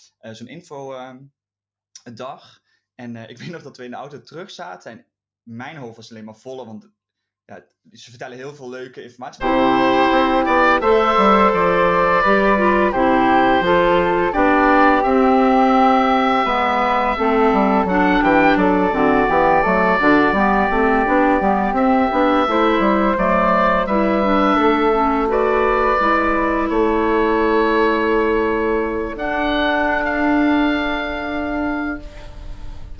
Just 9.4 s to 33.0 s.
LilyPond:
<<
  \new Staff \with { instrumentName = "oboe" } { \time 4/4 \tempo 4 = 85 c''4. d''8 e''4 d''4~ | d''4 c''2 d''4 | e''1 | fis''8 g''8 d''2.~ |
d''4. e''2 d''8~ | d''8 e''2 d''4.~ | d''8 cis''2.~ cis''8 | fis''4~ fis''16 f''2~ f''8. | }
  \new Staff \with { instrumentName = "flute" } { \time 4/4 g'2 c''2 | b'4 g'4 a'4 g'4~ | g'2 b'4 a'4~ | a'8 g'8 a'8 fis'8 g'8 a'8 fis'8 g'8~ |
g'2~ g'8 c''4.~ | c''8 b'4 a'4 b'4.~ | b'8 a'2.~ a'8~ | a'1 | }
  \new Staff \with { instrumentName = "clarinet" } { \time 4/4 e'2 a'2 | g'8 f'8 e'4 f'4 d'4 | c'2 b4 c'4 | d'4. c'8 b8 a8 d'8 b8 |
c'8 d'8 b8 c'8 d'8 e'4 a8~ | a8 e'8 d'4 cis'8 fis'4 e'8~ | e'1 | d'1 | }
  \new Staff \with { instrumentName = "bassoon" } { \time 4/4 c4 c'8 b8 a8 g8 f4 | g4 c4 f4 b4 | c'2 gis4 a8 g8 | fis8 e8 fis8 d8 e8 fis8 d8 g8 |
a8 b8 g8 c'8 b8 a8 g8 fis8~ | fis8 g4 a2 gis8~ | gis8 a2.~ a8 | d'1 | }
>>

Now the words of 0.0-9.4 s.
Zo'n info dag. En ik weet nog dat we in de auto terug zaten. En mijn hoofd was alleen maar volle. Want ja, ze vertellen heel veel leuke informatie.